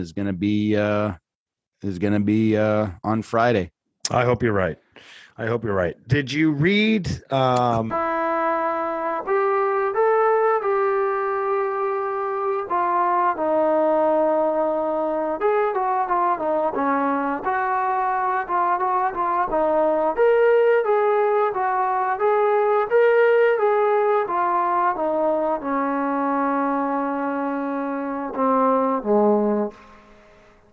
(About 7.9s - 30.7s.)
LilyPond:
\new Staff \with { instrumentName = "trombone" } { \time 4/4 \tempo 4 = 88 e'2 g'4 a'4 | g'2. f'4 | dis'2. gis'8 fis'8 | f'8 dis'8 cis'4 fis'4. f'8 |
fis'8 f'8 dis'4 ais'4 gis'4 | fis'4 gis'4 ais'4 gis'4 | f'4 dis'4 cis'2~ | cis'2 c'4 gis4 | }